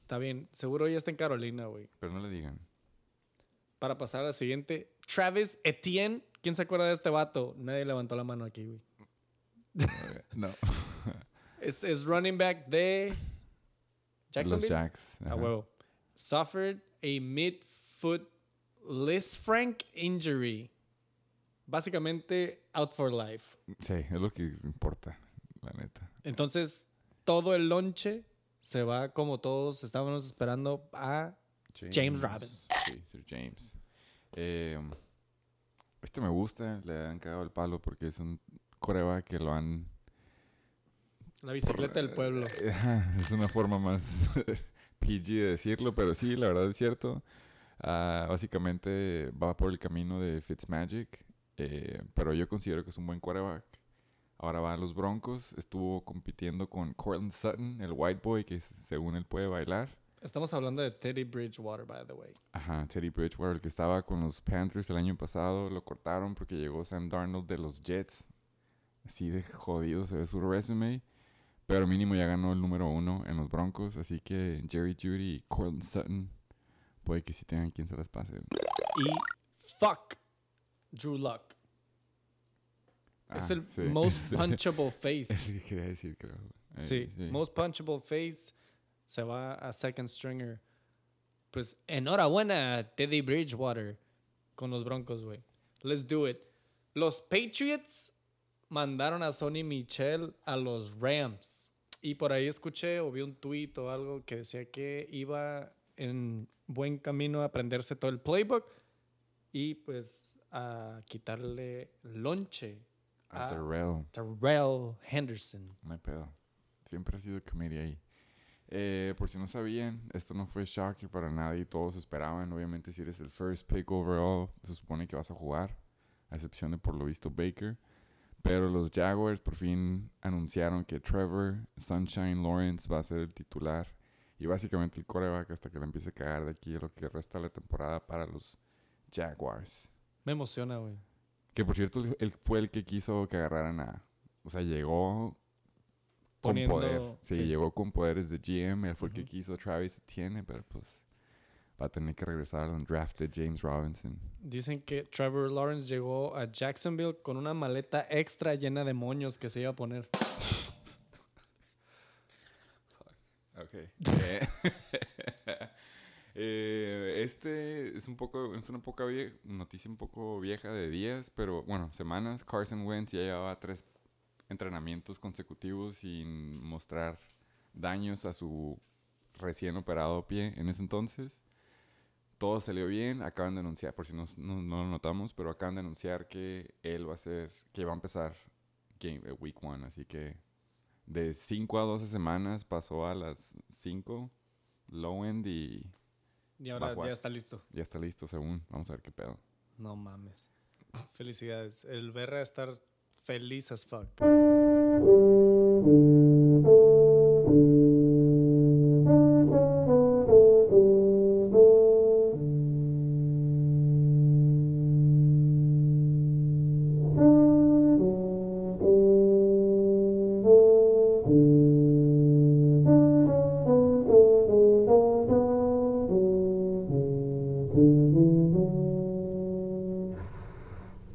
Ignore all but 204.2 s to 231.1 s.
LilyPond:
\new Staff \with { instrumentName = "tuba" } { \time 4/4 \tempo 4 = 74 d'4 g4 d4 a4 | d2 d'8 cis'8 b8 a8 | g4 a4 d2~ | d1 |
d'4 fis4 g2 | a4 d2 d'8 cis'8 | b8 a8 gis8 ais8 b4 fis4 | cis4 d8 e8 fis2 | }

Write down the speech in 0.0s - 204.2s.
Está bien, seguro ya está en Carolina, güey. Pero no le digan. Para pasar a la siguiente, Travis Etienne. ¿Quién se acuerda de este vato? Nadie levantó la mano aquí, güey. no. Es, es running back de Los Jacksonville. Jacks. A huevo. Suffered a mid-foot Liz Frank injury. Básicamente, out for life. Sí, es lo que importa, la neta. Entonces, todo el lonche se va como todos estábamos esperando a James Robbins. Sí, Sir James. Eh, este me gusta, le han cagado el palo porque es un coreba que lo han... la bicicleta del pueblo. es una forma más PG de decirlo, pero sí, la verdad es cierto. Ah, básicamente va por el camino de Fitzmagic, eh, pero yo considero que es un buen quarterback. Ahora va a los Broncos, estuvo compitiendo con Cortland Sutton, el white boy que según él puede bailar. Estamos hablando de Teddy Bridgewater, by the way. Ajá, Teddy Bridgewater, el que estaba con los Panthers el año pasado, lo cortaron porque llegó Sam Darnold de los Jets. Así de jodido se ve su resume. Pero mínimo ya ganó el número uno en los Broncos. Así que Jerry Judy y Cortland Sutton puede que sí tengan quien se las pase. Y fuck Drew Luck. Es Ah, el sí. most punchable face. Es lo que quería decir, creo. Eh, Sí, most punchable face se va a second stringer. Pues enhorabuena, Teddy Bridgewater, con los Broncos, güey. Let's do it. Los Patriots mandaron a Sonny Michel a los Rams. Y por ahí escuché o vi un tweet o algo que decía que iba en buen camino a aprenderse todo el playbook y pues a quitarle lonche A a Terrell. Terrell Henderson. No hay pedo. Siempre ha sido committee ahí. Eh, por si no sabían, esto no fue shocker para nadie. Todos esperaban. Obviamente, si eres el first pick overall, se supone que vas a jugar. A excepción de, por lo visto, Baker. Pero los Jaguars por fin anunciaron que Trevor Sunshine Lawrence va a ser el titular. Y básicamente el coreback hasta que le empiece a cagar de aquí lo que resta de la temporada para los Jaguars. Me emociona, güey. Que por cierto, él- fue el que quiso que agarraran a. O sea, llegó con Poniendo- poder. Sí, sí. llegó con poderes de GM. Él fue el que quiso. Travis tiene, pero pues va a tener que regresar al draft de James Robinson. Dicen que Trevor Lawrence llegó a Jacksonville con una maleta extra llena de moños que se iba a poner. Ok. Eh, este es un poco, es una poca noticia un poco vieja de días, pero bueno, semanas. Carson Wentz ya llevaba tres entrenamientos consecutivos sin mostrar daños a su recién operado pie en ese entonces. Todo salió bien, acaban de anunciar, por si no, no- lo notamos, pero acaban de anunciar que él va a ser, que va a empezar eh, week one, así que de 5 a 12 semanas pasó a las 5 low end y Y ahora ya está listo. ya está listo según. Vamos a ver qué pedo. No mames. Felicidades. El Berra estar feliz as fuck.